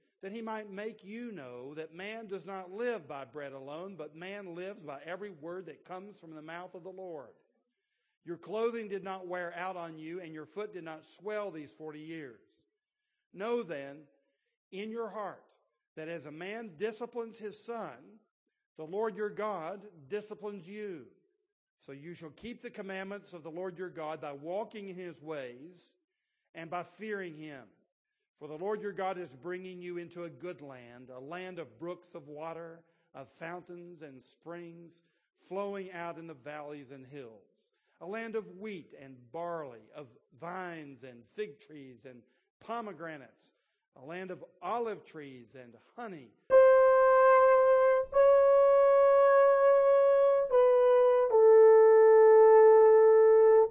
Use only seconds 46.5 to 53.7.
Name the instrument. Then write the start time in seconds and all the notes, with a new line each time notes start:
horn
46.50 C5
48.12 C#5
50.50 B4
51.30 A4